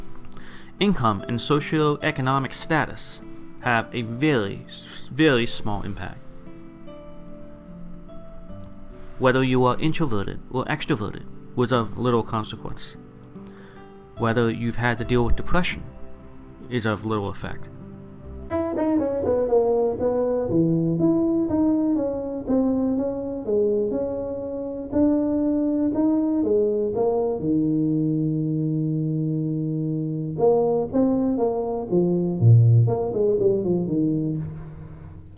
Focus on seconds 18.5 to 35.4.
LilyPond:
\new Staff \with { instrumentName = "tuba" } { \time 4/4 \tempo 4 = 121 e'8 dis'8 cis'8 b8 ais4 b4 | e4 e'4 dis'4 cis'4 | c'4 cis'4 gis4 cis'4~ | cis'4 d'2 dis'4 |
gis4 ais4 dis2~ | dis1 | ais4 c'4 ais4 f4 | ais,4 ais8 gis8 g8 f8 dis4 | }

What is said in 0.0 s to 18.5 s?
Income and socio-economic status have a very, very small impact. Whether you are introverted or extroverted was of little consequence. Whether you've had to deal with depression is of little effect.